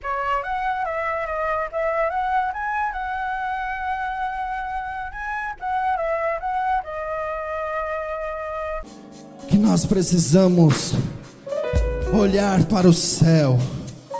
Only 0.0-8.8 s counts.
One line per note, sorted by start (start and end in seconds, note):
0.02 0.43 C#5
0.43 0.85 F#5
0.85 1.26 E5
1.26 1.68 D#5
1.71 2.10 E5
2.10 2.52 F#5
2.53 2.92 G#5
2.92 5.12 F#5
5.12 5.54 G#5
5.60 5.96 F#5
5.96 6.38 E5
6.40 6.82 F#5
6.83 8.82 D#5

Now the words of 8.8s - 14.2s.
que nós precisamos olhar para o céu,